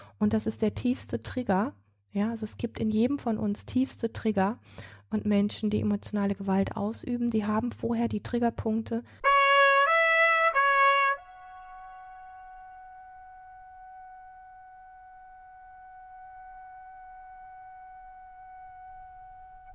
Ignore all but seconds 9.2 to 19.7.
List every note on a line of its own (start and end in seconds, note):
9.23 9.86 C#5
9.86 10.52 E5
10.53 11.16 C#5
11.16 19.73 F#5